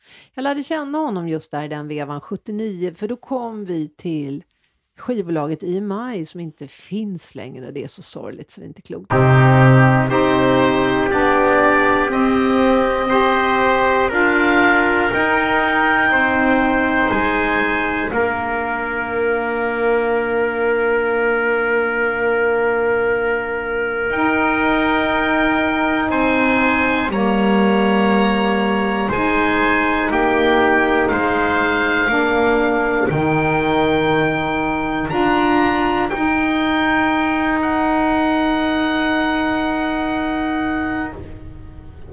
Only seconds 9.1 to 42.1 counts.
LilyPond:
<<
  \new Staff \with { instrumentName = "oboe" } { \time 4/4 \tempo 4 = 60 g'4 c''4 d''4 dis''4~ | dis''4 f''4 g''2 | gis''4 f''2.~ | f''2. g''4~ |
g''4 gis''4 ais''2 | gis''4 g''4 f''2 | g''2 ais''4 g''4~ | g''8 fis''2.~ fis''8 | }
  \new Staff \with { instrumentName = "trumpet" } { \time 4/4 dis'4 g'2. | c''4 ais'2 c''4~ | c''4 ais'2.~ | ais'1~ |
ais'4 c''4 cis''2 | c''4 g'4 c''4 ais'4~ | ais'1~ | ais'1 | }
  \new Staff \with { instrumentName = "saxophone" } { \time 4/4 c'4 dis'4 d'4 c'4 | g'4 f'4 dis'2~ | dis'4 d'2.~ | d'2. dis'4~ |
dis'2 ais2 | dis'2. d'4 | dis'2 f'4 dis'4~ | dis'1 | }
  \new Staff \with { instrumentName = "double bass" } { \time 4/4 c4 c'4 b4 c'4~ | c'4 d'4 dis'4 c'4 | gis4 ais2.~ | ais2. dis'4~ |
dis'4 c'4 g2 | gis4 ais4 gis4 ais4 | dis2 d'4 dis'4~ | dis'1 | }
>>